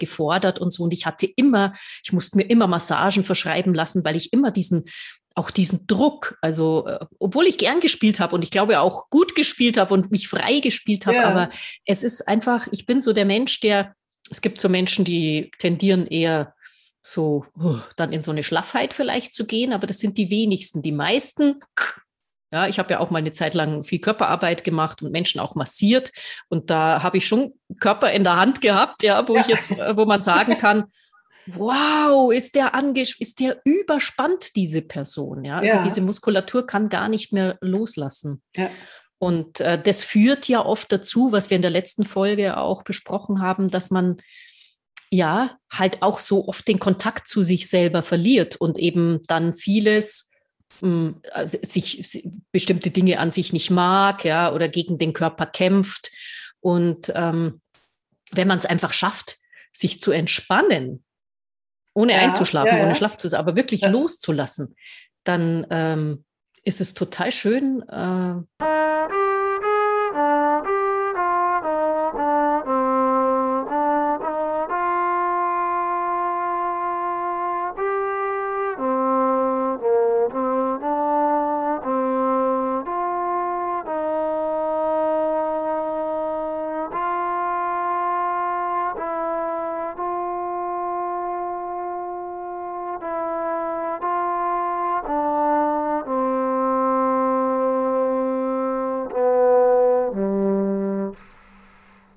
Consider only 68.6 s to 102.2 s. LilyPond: \new Staff \with { instrumentName = "trombone" } { \time 4/4 \tempo 4 = 59 dis'8 g'8 gis'8 d'8 g'8 f'8 dis'8 d'8 | c'4 d'8 dis'8 f'2~ | f'4 g'4 c'4 ais8 c'8 | d'4 c'4 f'4 dis'4~ |
dis'2 f'2 | e'4 f'2. | e'4 f'4 d'4 c'4~ | c'2 b4 g4 | }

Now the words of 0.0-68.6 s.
gefordert und so. Und ich hatte immer, ich musste mir immer Massagen verschreiben lassen, weil ich immer diesen, auch diesen Druck, also äh, obwohl ich gern gespielt habe und ich glaube auch gut gespielt habe und mich frei gespielt habe, ja. aber es ist einfach, ich bin so der Mensch, der, es gibt so Menschen, die tendieren eher so uh, dann in so eine Schlaffheit vielleicht zu gehen, aber das sind die wenigsten. Die meisten, ja, ich habe ja auch mal eine Zeit lang viel Körperarbeit gemacht und Menschen auch massiert und da habe ich schon Körper in der Hand gehabt, ja, wo ja. ich jetzt, äh, wo man sagen kann, wow, ist der ist der überspannt, diese Person. Ja, also ja. diese Muskulatur kann gar nicht mehr loslassen. Ja. Und äh, das führt ja oft dazu, was wir in der letzten Folge auch besprochen haben, dass man ja halt auch so oft den Kontakt zu sich selber verliert und eben dann vieles mh, hm, also sich bestimmte Dinge an sich nicht mag, ja, oder gegen den Körper kämpft. Und ähm, wenn man es einfach schafft, sich zu entspannen, ohne ja, einzuschlafen, ja, ohne Schlaf zu sein, aber wirklich loszulassen, dann ähm, ist es total schön, äh,